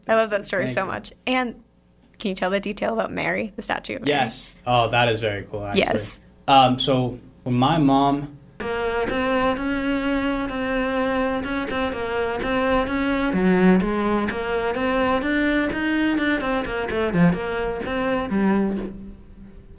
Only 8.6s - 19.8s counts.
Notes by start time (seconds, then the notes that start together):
8.60 A#3
9.09 C4
9.56 C#4
10.49 C4
11.44 C#4
11.70 C4
11.92 A#3
12.42 C4
12.87 C#4
13.33 F#3
13.81 G#3
14.30 A#3
14.75 C4
15.21 D4
15.72 D#4
16.18 D4
16.41 C4
16.65 A#3
16.90 A3
17.13 F3
17.33 A#3
17.85 C4
18.29 G3